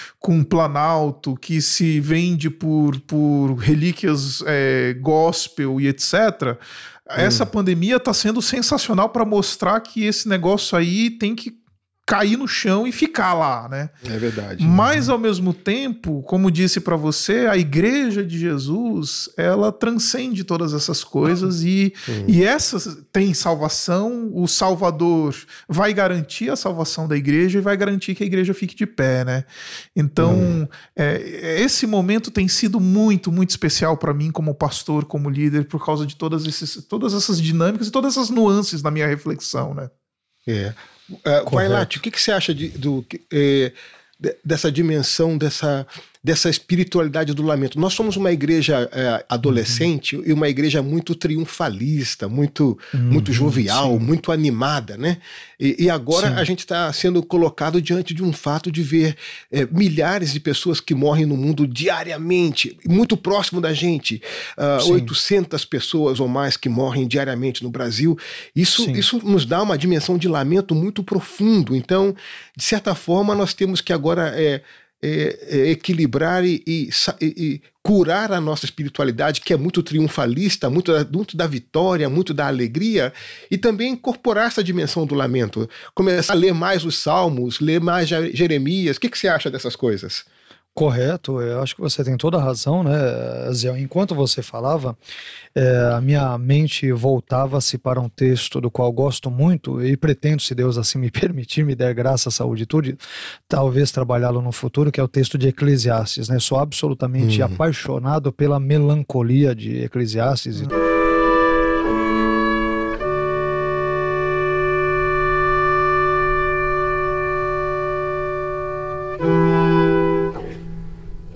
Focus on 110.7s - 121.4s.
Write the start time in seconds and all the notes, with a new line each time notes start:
110.70 G#3 E4 B4 D5
111.82 A3 A4 C#5
112.99 D3 F#4 D5
119.18 E3 E4 G4 B4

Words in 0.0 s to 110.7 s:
com planalto, que se vende por, por relíquias é, gospel e etc., essa hum. pandemia está sendo sensacional para mostrar que esse negócio aí tem que cair no chão e ficar lá, né? É verdade. Mas ao mesmo tempo, como disse para você, a igreja de Jesus, ela transcende todas essas coisas e, uhum. e essa tem salvação, o Salvador vai garantir a salvação da igreja e vai garantir que a igreja fique de pé, né? Então, uhum. é, esse momento tem sido muito, muito especial para mim como pastor, como líder, por causa de todas, esses, todas essas dinâmicas e todas essas nuances na minha reflexão, né? É. Uh, vai lá, o que, que você acha de, do, eh, dessa dimensão, dessa dessa espiritualidade do lamento. Nós somos uma igreja é, adolescente uhum. e uma igreja muito triunfalista, muito, uhum, muito jovial, sim. muito animada, né? E, e agora sim. a gente está sendo colocado diante de um fato de ver é, milhares de pessoas que morrem no mundo diariamente, muito próximo da gente, uh, 800 pessoas ou mais que morrem diariamente no Brasil. Isso, isso nos dá uma dimensão de lamento muito profundo. Então, de certa forma, nós temos que agora é, é, é, equilibrar e, e, e, curar a nossa espiritualidade, que é muito triunfalista, muito, muito da vitória, muito da alegria, e também incorporar essa dimensão do lamento. Começar a ler mais os salmos, ler mais Jeremias. O que, que você acha dessas coisas? Correto, eu acho que você tem toda a razão, né, Zé? Enquanto você falava, é, a minha mente voltava-se para um texto do qual gosto muito e pretendo, se Deus assim me permitir, me der graça, saúde e tudo, talvez trabalhá-lo no futuro, que é o texto de Eclesiastes, né? Sou absolutamente uhum. apaixonado pela melancolia de Eclesiastes e uhum.